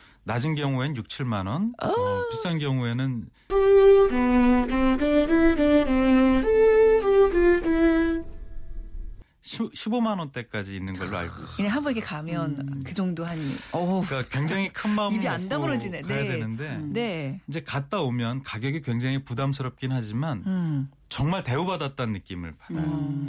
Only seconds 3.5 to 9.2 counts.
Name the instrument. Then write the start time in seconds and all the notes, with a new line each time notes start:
viola
3.50 G4
4.09 B3
4.69 C4
4.99 D4
5.28 E4
5.56 D4
5.86 C4
6.43 A4
7.01 G4
7.32 F4
7.63 E4